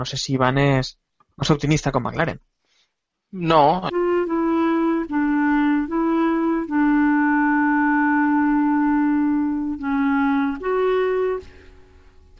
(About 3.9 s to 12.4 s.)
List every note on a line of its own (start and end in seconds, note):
3.90 4.26 F4
4.26 5.05 E4
5.08 5.87 D4
5.87 6.66 E4
6.66 9.78 D4
9.78 10.57 C#4
10.60 11.39 F#4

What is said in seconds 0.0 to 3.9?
sé si Iván es más optimista con McLaren. No,